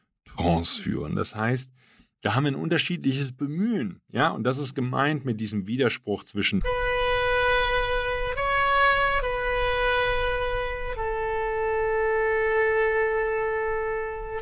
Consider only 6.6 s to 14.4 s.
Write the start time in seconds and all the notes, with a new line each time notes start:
6.64 B4
8.36 C#5
9.22 B4
10.96 A4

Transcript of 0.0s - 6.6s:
Trance führen. Das heißt, da haben wir ein unterschiedliches Bemühen, ja, und das ist gemeint mit diesem Widerspruch zwischen